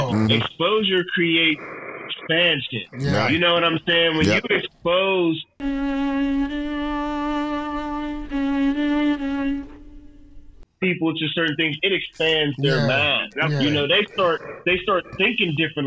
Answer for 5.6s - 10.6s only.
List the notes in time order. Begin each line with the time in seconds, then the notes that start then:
5.60 C#4
6.49 D4
8.30 C#4
8.75 D4
9.17 C#4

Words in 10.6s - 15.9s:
people to certain things, it expands their Yeah. mind. Yeah. You know, they start they start thinking different.